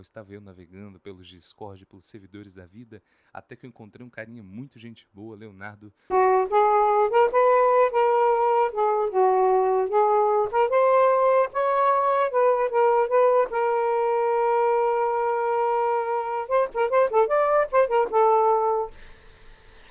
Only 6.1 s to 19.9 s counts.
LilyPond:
\new Staff \with { instrumentName = "saxophone" } { \time 4/4 \tempo 4 = 150 fis'4 gis'4. ais'8 b'4~ | b'8 ais'2 gis'4 fis'8~ | fis'4. gis'4. ais'8 c''8~ | c''4. cis''2 b'8~ |
b'8 ais'4 b'4 ais'4.~ | ais'1~ | ais'2 c''8 ais'8 c''8 a'8 | d''4 c''8 ais'8 a'2 | }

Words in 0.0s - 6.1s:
Estava eu navegando pelos Discord, pelos servidores da vida, até que eu encontrei um carinha muito gente boa, Leonardo,